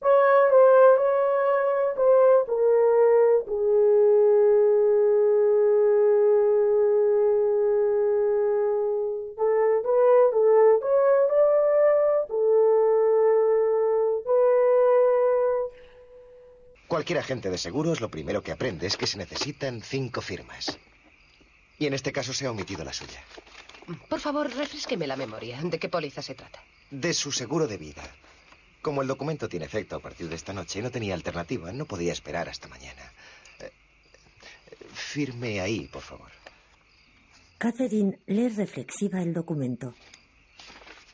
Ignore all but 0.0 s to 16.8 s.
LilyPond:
\new Staff \with { instrumentName = "horn" } { \time 4/4 \tempo 4 = 122 cis''4 c''4 cis''2 | c''4 ais'2 gis'4~ | gis'1~ | gis'1~ |
gis'2. a'4 | b'4 a'4 cis''4 d''4~ | d''4 a'2.~ | a'4 b'2. | }